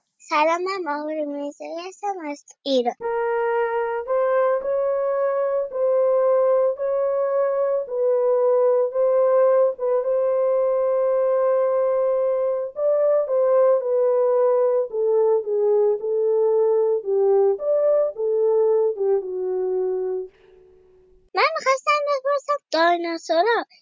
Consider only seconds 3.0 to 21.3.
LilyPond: \new Staff \with { instrumentName = "horn" } { \time 4/4 \tempo 4 = 111 ais'2 c''4 cis''4~ | cis''4 c''2 cis''4~ | cis''4 b'2 c''4~ | c''8 b'8 c''2.~ |
c''2 d''4 c''4 | b'2 a'4 gis'4 | a'2 g'4 d''4 | a'4. g'8 fis'2 | }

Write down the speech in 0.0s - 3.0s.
سلام من ماهور میزایی هستم از ایران.